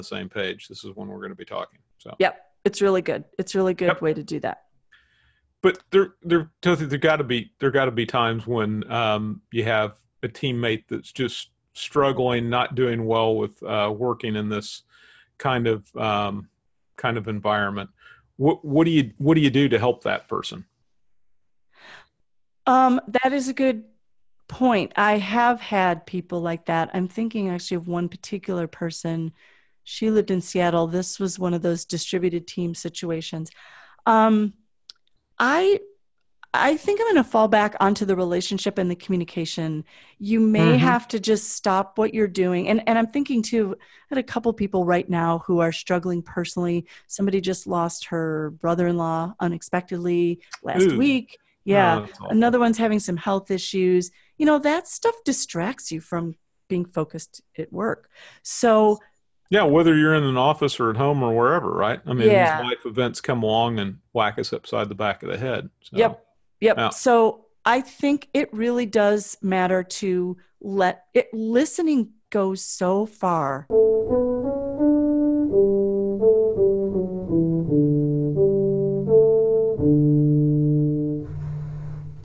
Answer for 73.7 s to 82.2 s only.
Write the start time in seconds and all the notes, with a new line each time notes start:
73.70 A3
74.09 B3
74.43 C#4
74.77 D4
75.51 G3
76.19 A3
76.56 G3
76.92 F#3
77.29 E3
77.68 D3
78.34 G3
79.07 A3
79.78 D3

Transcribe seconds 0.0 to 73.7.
the same page. This is when we're going to be talking. So yep, it's really good. It's really good yep. way to do that. But there, there, there got to be there got to be times when um, you have a teammate that's just struggling, not doing well with uh, working in this kind of um, kind of environment. What what do you what do you do to help that person? Um, that is a good point. I have had people like that. I'm thinking actually of one particular person. She lived in Seattle. This was one of those distributed team situations. Um, I I think I'm going to fall back onto the relationship and the communication. You may mm-hmm. have to just stop what you're doing. And, and I'm thinking too, I had a couple people right now who are struggling personally. Somebody just lost her brother in law unexpectedly last Ooh. week. Yeah. Oh, Another one's having some health issues. You know, that stuff distracts you from being focused at work. So, yeah, whether you're in an office or at home or wherever, right? I mean, yeah. life events come along and whack us upside the back of the head. So. Yep. Yep. Yeah. So I think it really does matter to let it listening goes so far